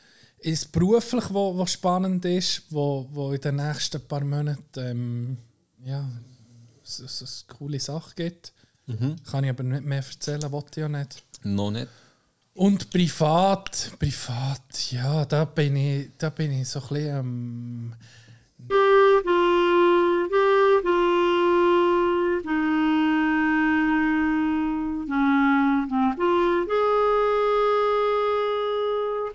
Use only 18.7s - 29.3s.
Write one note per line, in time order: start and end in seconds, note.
18.70 19.22 G4
19.24 20.29 F4
20.29 20.82 G4
20.82 22.42 F4
22.43 25.07 D#4
25.07 25.86 C#4
25.87 26.13 C4
26.17 26.66 F4
26.66 29.31 G#4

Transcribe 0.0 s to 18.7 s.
ist beruflich, wo, wo spannend ist, wo, wo in den nächsten paar Monaten ähm, ja, es, es, es eine coole Sache gibt. Kann ich aber nicht mehr erzählen, wollte ich ja nicht. Noch nicht. Und privat, privat, ja, da bin ich, da bin ich so ein bisschen, ähm,